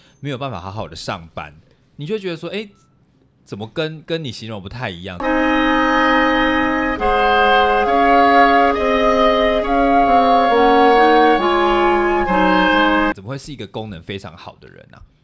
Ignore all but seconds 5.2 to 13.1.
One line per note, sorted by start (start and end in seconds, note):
5.20 6.96 C4
5.20 6.96 D#4
5.20 6.99 D#5
5.20 6.97 G#5
6.96 7.86 G#3
6.96 10.49 G#4
6.96 7.86 C5
6.96 7.84 F#5
7.84 8.74 C#4
7.84 8.73 C#5
7.84 8.73 F5
8.73 9.62 C4
8.73 9.62 D#5
8.73 9.64 D#5
9.62 10.06 C#4
9.62 12.26 C#5
9.62 10.53 F5
10.06 10.49 C4
10.49 11.37 A#3
10.49 10.95 C#4
10.49 11.38 F#5
10.95 11.38 D#4
11.37 12.25 G#3
11.37 12.27 F4
11.37 13.12 G#5
12.26 12.71 F#3
12.26 13.12 D#4
12.26 13.12 C5
12.71 13.12 G#3